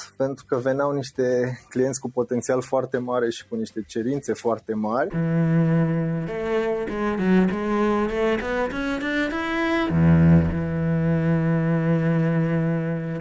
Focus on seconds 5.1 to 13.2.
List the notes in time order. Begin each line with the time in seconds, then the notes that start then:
5.12 E3
6.27 A3
6.89 G#3
7.18 F#3
7.51 G#3
8.09 A3
8.40 B3
8.71 C#4
9.01 D4
9.30 E4
9.89 E2
10.51 E3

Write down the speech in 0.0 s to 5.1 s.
pentru că veneau niște clienți cu potențial foarte mare și cu niște cerințe foarte mari